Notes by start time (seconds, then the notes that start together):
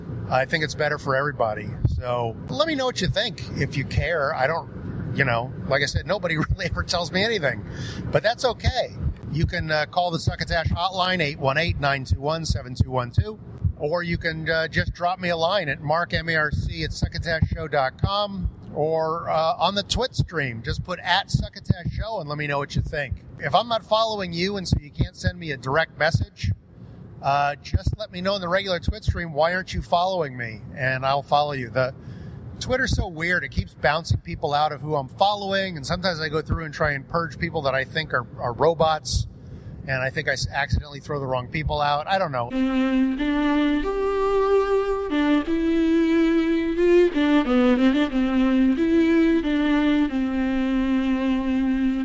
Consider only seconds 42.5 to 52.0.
42.50 C4
43.18 D4
43.83 G4
45.10 D4
45.47 E4
46.76 F4
47.14 D4
47.45 B3
47.77 C4
47.93 D4
48.10 C4
48.77 E4
49.43 D4
50.09 C4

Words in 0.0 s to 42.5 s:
I think it's better for everybody. So let me know what you think if you care. I don't, you know, like I said, nobody really ever tells me anything, but that's okay. You can uh, call the Succotash hotline, 818 921 7212, or you can uh, just drop me a line at markmerc at succotashshow.com or uh, on the Twit stream. Just put at Succotash Show and let me know what you think. If I'm not following you and so you can't send me a direct message, uh, just let me know in the regular Twit stream why aren't you following me, and I'll follow you. The Twitter's so weird; it keeps bouncing people out of who I'm following, and sometimes I go through and try and purge people that I think are, are robots, and I think I accidentally throw the wrong people out. I don't know.